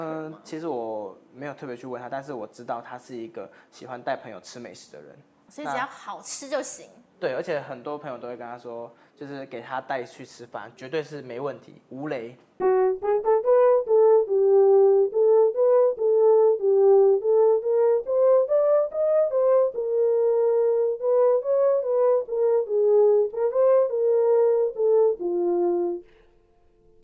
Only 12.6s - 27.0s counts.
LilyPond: \new Staff \with { instrumentName = "horn" } { \time 4/4 \tempo 4 = 143 fis'4 gis'8 a'8 b'4 a'4 | g'2 a'4 b'4 | a'4. g'4. a'4 | ais'4 c''4 d''4 dis''4 |
c''4 ais'2. | b'4 cis''4 b'4 ais'4 | gis'4. ais'8 c''4 ais'4~ | ais'4 a'4 f'2 | }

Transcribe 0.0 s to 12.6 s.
嗯，其实我没有特别去问他，但是我知道他是一个喜欢带朋友吃美食的人，所以只要好吃就行。对，而且很多朋友都会跟他说，就是给他带去吃饭，绝对是没问题，无雷。